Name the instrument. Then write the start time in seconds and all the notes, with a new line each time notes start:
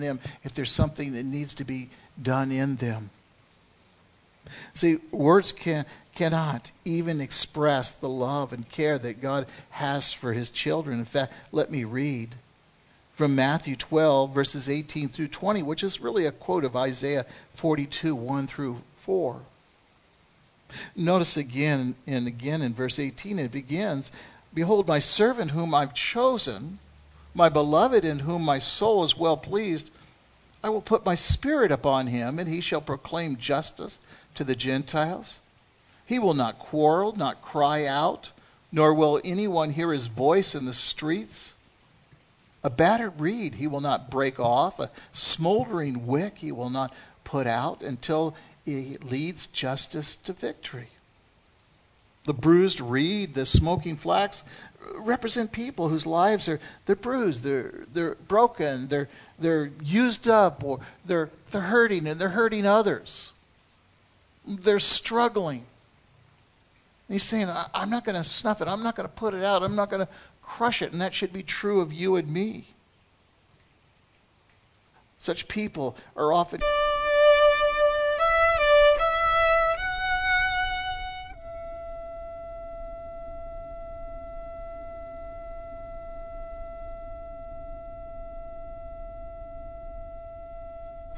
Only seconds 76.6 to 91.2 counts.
violin
76.60 D5
78.18 E5
78.57 D5
78.99 E5
79.76 F#5
81.34 E5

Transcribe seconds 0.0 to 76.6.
them if there's something that needs to be done in them. See, words can, cannot even express the love and care that God has for his children. In fact, let me read from Matthew 12, verses 18 through 20, which is really a quote of Isaiah 42, 1 through 4. Notice again and again in verse 18, it begins Behold, my servant whom I've chosen, my beloved in whom my soul is well pleased. I will put my spirit upon him, and he shall proclaim justice to the Gentiles. He will not quarrel, not cry out, nor will anyone hear his voice in the streets. A battered reed he will not break off, a smoldering wick he will not put out until it leads justice to victory. The bruised reed, the smoking flax represent people whose lives are they're bruised, they're they're broken, they're they're used up, or they're they're hurting and they're hurting others. They're struggling. And he's saying, I'm not going to snuff it. I'm not going to put it out. I'm not going to crush it. And that should be true of you and me. Such people are often